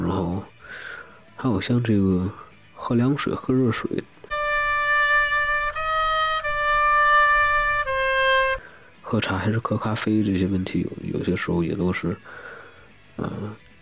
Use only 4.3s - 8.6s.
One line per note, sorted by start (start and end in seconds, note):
4.30 5.73 D5
5.74 6.43 D#5
6.43 7.85 D5
7.85 8.57 C5